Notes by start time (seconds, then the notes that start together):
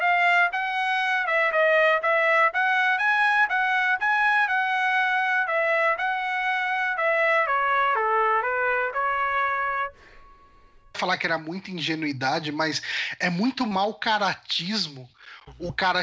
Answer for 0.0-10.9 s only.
0.00 F5
0.52 F#5
1.26 E5
1.51 D#5
2.02 E5
2.53 F#5
2.98 G#5
3.49 F#5
4.00 G#5
4.47 F#5
5.47 E5
5.98 F#5
6.97 E5
7.47 C#5
7.95 A4
8.42 B4
8.93 C#5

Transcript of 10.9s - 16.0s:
falar que era muita ingenuidade, mas é muito mau caratismo o cara